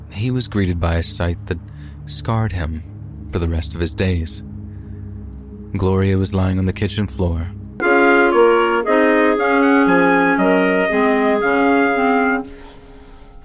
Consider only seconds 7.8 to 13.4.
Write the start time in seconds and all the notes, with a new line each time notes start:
7.80 C#4 F4 G#4 F5
8.31 A#3 A#4 C#5
8.83 C4 D#4 G#4 D#5
9.36 C#4 F5
9.61 F#5
9.86 F3 G#5
10.37 F#3 A#4 D#5
10.89 G#3 C4 G#4
11.40 C#3 C#4 F5
11.93 C4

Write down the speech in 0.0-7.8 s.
he was greeted by a sight that scarred him for the rest of his days. Gloria was lying on the kitchen floor,